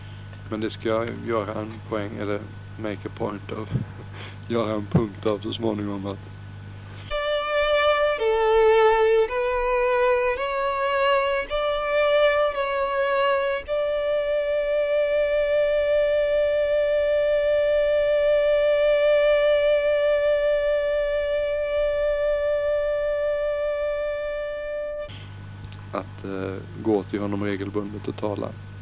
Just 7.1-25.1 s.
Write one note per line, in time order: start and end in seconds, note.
7.10 8.19 D5
8.19 9.28 A4
9.28 10.37 B4
10.37 11.46 C#5
11.49 12.54 D5
12.54 13.63 C#5
13.67 25.09 D5